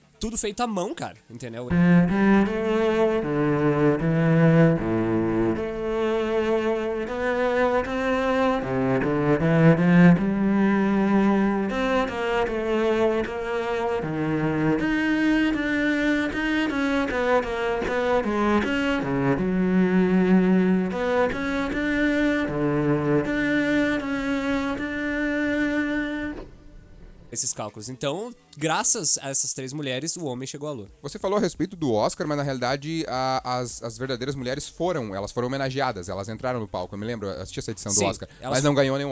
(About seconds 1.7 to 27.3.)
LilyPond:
\new Staff \with { instrumentName = "cello" } { \time 4/4 \tempo 4 = 78 f8 g8 a4 d4 e4 | a,4 a2 b4 | c'4 c8 d8 e8 f8 g4~ | g4 c'8 ais8 a4 ais4 |
dis4 dis'4 d'4 dis'8 cis'8 | b8 ais8 b8 gis8 cis'8 cis8 fis4~ | fis4 b8 cis'8 d'4 d4 | d'4 cis'4 d'2 | }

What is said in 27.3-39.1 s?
Esses cálculos. Então, graças a essas três mulheres, o homem chegou à lua. Você falou a respeito do Oscar, mas na realidade a- as, as verdadeiras mulheres foram, elas foram homenageadas, elas entraram no palco. Eu me lembro, eu assisti essa edição do Sim, Oscar, elas- mas não ganhou nenhum